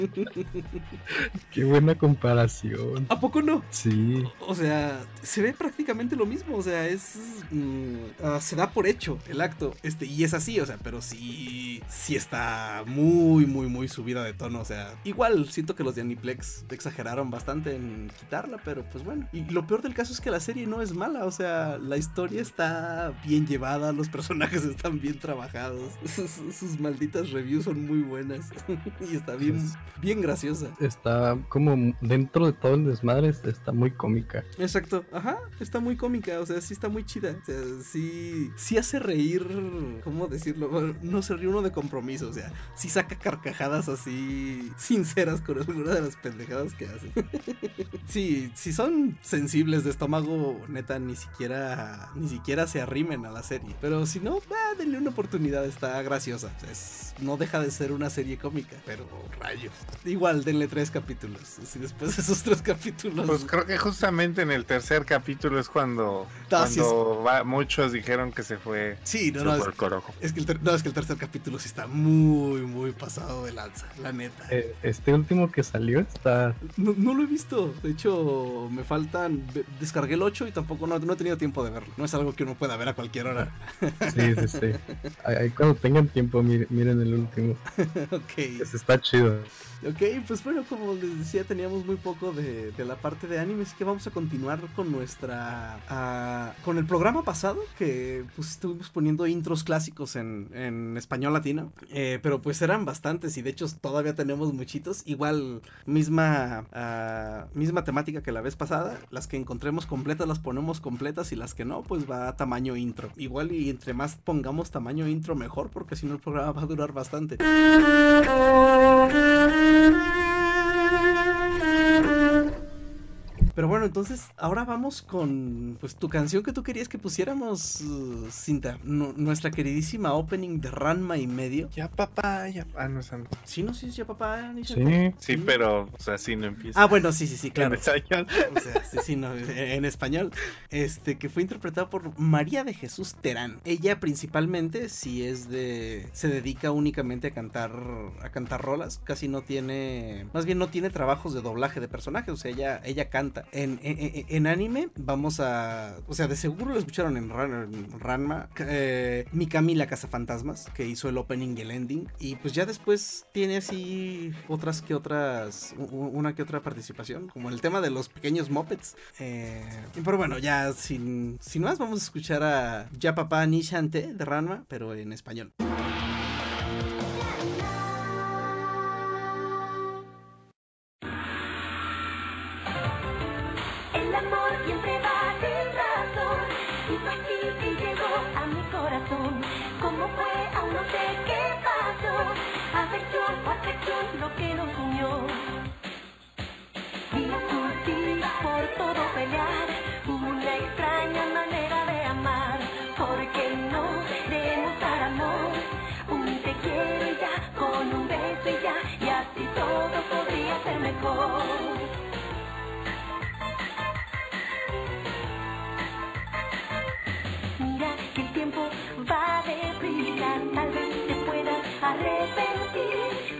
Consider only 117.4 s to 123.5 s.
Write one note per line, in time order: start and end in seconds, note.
117.40 117.81 D#4
117.81 118.23 D4
118.26 119.11 C4
119.11 119.49 D4
119.49 119.92 D#4
119.92 121.60 F4
121.60 122.02 D#4
122.06 122.48 D4